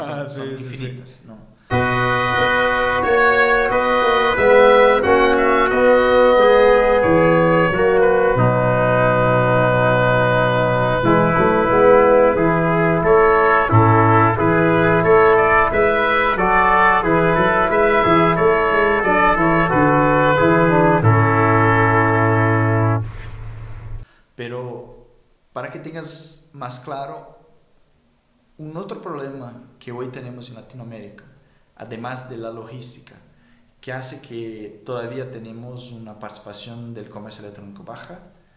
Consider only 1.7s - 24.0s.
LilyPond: <<
  \new Staff \with { instrumentName = "oboe" } { \time 4/4 \tempo 4 = 90 dis''2 cis''4 dis''4 | e''4 fis''8 e''8 dis''2 | cis''4. b'2~ b'8~ | b'1~ |
b'4 cis''4 a'4 b'4 | cis''8 d''8 e''4 d''4 b'4 | e''4 cis''4 d''8 cis''8 b'4~ | b'4 a'2. | }
  \new Staff \with { instrumentName = "trumpet" } { \time 4/4 b'2 cis''4 b'4~ | b'4 fis'2 gis'4~ | gis'4 fis'4 dis'2~ | dis'2 e'2 |
gis'4 a'4 e'4 gis'4 | a'4 b'4 a'4 gis'8 a'8 | b'8 gis'8 a'2. | gis'4 e'2. | }
  \new Staff \with { instrumentName = "trombone" } { \time 4/4 fis'1 | b4 cis'4 b2~ | b4 ais4 fis2~ | fis2 gis8 a8 b4 |
e'2 cis'4 e'4~ | e'2 fis'4 e'4~ | e'2 d'8 e'8 fis'4 | e'8 d'8 cis'2. | }
  \new Staff \with { instrumentName = "tuba" } { \time 4/4 b,4 b4 ais4 b8 ais8 | gis4 ais4 b4 gis4 | e4 fis4 b,2~ | b,2 e8 fis8 gis4 |
e4 a4 a,4 e4 | a4 gis4 fis4 e8 fis8 | gis8 e8 a8 gis8 fis8 e8 d4 | e4 a,2. | }
>>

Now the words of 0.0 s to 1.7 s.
son, son sí, infinitas sí. ¿no?